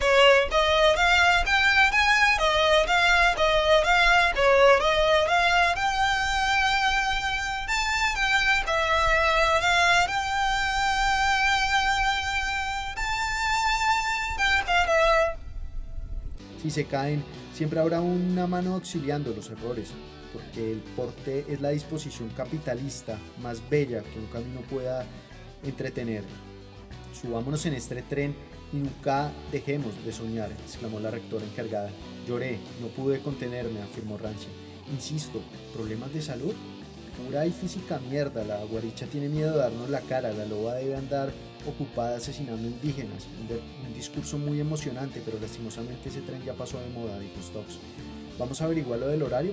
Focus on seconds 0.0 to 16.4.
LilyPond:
\new Staff \with { instrumentName = "violin" } { \time 4/4 \tempo 4 = 125 cis''4 dis''4 f''4 g''4 | gis''4 dis''4 f''4 dis''4 | f''4 cis''4 dis''4 f''4 | g''1 |
a''4 g''4 e''2 | f''4 g''2.~ | g''2. a''4~ | a''2 g''8 f''8 e''4 | }